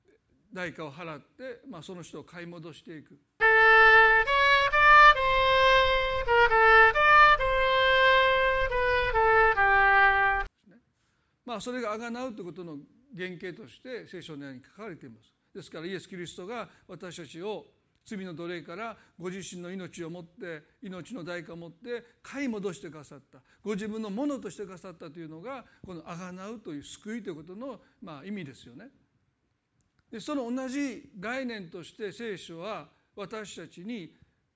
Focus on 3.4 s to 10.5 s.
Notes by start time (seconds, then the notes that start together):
3.40 A4
4.26 C#5
4.72 D5
5.14 C5
6.26 A#4
6.49 A4
6.93 D5
7.38 C5
8.69 B4
9.13 A4
9.55 G4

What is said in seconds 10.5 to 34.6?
ね。まあそれがあがなうということの原型として聖書のように書かれています。ですからイエス・キリストが私たちを罪の奴隷からご自身の命を持って命の代価を持って買い戻してくださったご自分のものとしてくださったというのがこの「あがなう」という救いということのまあ意味ですよね。でその同じ概念として聖書は私たちに